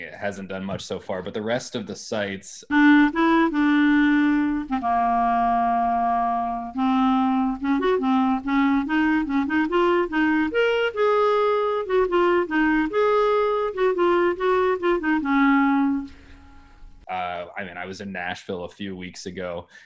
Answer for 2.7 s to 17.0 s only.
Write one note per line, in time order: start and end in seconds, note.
2.70 3.11 D4
3.12 3.50 E4
3.50 4.65 D4
4.69 4.79 C4
4.81 6.74 A#3
6.74 7.57 C4
7.60 7.79 C#4
7.79 7.98 F#4
7.98 8.40 C4
8.44 8.85 C#4
8.85 9.25 D#4
9.25 9.46 C#4
9.46 9.67 D#4
9.68 10.08 F4
10.08 10.50 D#4
10.51 10.92 A#4
10.94 11.86 G#4
11.86 12.06 F#4
12.08 12.47 F4
12.47 12.88 D#4
12.90 13.73 G#4
13.74 13.94 F#4
13.94 14.36 F4
14.36 14.78 F#4
14.79 14.99 F4
14.99 15.20 D#4
15.21 16.04 C#4